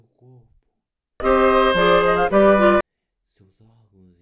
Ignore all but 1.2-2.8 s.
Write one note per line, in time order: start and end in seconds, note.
1.20 1.73 C4
1.20 1.75 G4
1.20 2.30 C5
1.20 1.74 D#5
1.73 2.27 F3
1.73 2.30 G#4
1.73 2.03 D5
2.04 2.16 D#5
2.16 2.29 F5
2.30 2.81 G3
2.30 2.57 G4
2.30 2.81 B4
2.30 2.81 D5
2.57 2.81 F4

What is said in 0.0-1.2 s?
corpo,